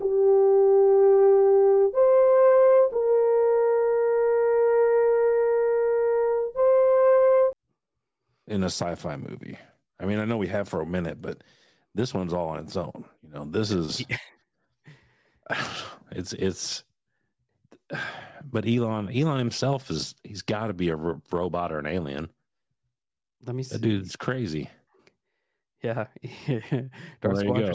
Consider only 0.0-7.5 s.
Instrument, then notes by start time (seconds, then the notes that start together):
horn
0.00 G4
1.93 C5
2.92 A#4
6.55 C5